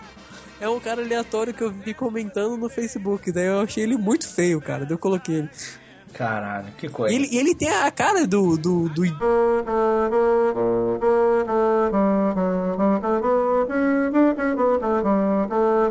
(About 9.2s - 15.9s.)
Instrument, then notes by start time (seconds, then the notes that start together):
bassoon
9.20 A#3
9.66 A3
10.10 A#3
10.53 A#2
11.00 A#3
11.46 A3
11.91 G3
12.34 F#3
12.77 G3
13.02 A3
13.20 B3
13.68 C#4
14.12 D4
14.37 C#4
14.56 B3
14.81 A3
15.02 G3
15.49 A3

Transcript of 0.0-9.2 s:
É um cara aleatório que eu vi comentando no Facebook, daí eu achei ele muito feio, cara, daí eu coloquei ele. Caralho, que coisa. E ele, ele tem a cara do do, do,